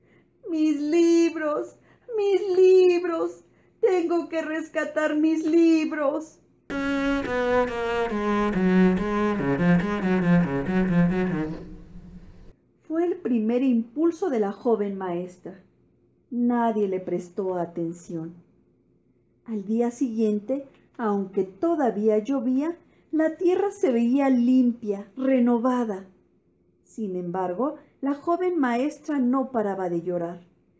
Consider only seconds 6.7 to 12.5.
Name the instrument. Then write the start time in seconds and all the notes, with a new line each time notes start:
cello
6.70 C#4
7.25 B3
7.68 A#3
8.10 G#3
8.54 F#3
8.98 G#3
9.39 C#3
9.58 F3
9.81 G#3
10.02 F#3
10.22 F3
10.44 C#3
10.67 F#3
10.89 F3
11.10 F#3
11.30 D#3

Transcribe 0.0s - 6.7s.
Mis libros, mis libros, tengo que rescatar mis libros.